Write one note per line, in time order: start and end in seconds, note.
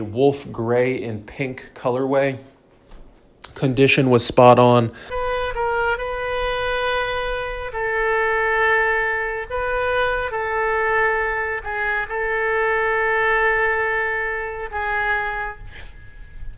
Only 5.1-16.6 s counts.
5.10 5.53 B4
5.55 5.97 A#4
5.97 7.71 B4
7.72 9.46 A4
9.50 10.31 B4
10.31 11.61 A4
11.63 12.06 G#4
12.08 14.69 A4
14.71 15.58 G#4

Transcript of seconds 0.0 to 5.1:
wolf gray and pink colorway condition was spot on.